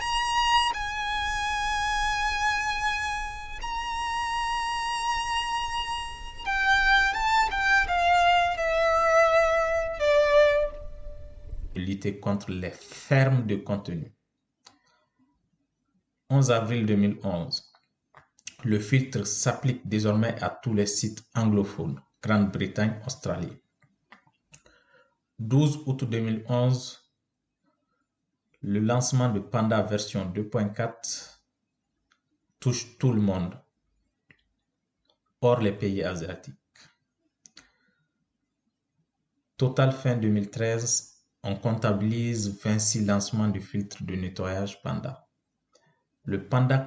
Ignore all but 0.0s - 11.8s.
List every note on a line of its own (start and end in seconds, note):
0.00 0.71 A#5
0.73 3.59 G#5
3.61 6.45 A#5
6.45 7.13 G5
7.13 7.49 A5
7.51 7.86 G5
7.87 8.57 F5
8.57 9.99 E5
9.99 10.70 D5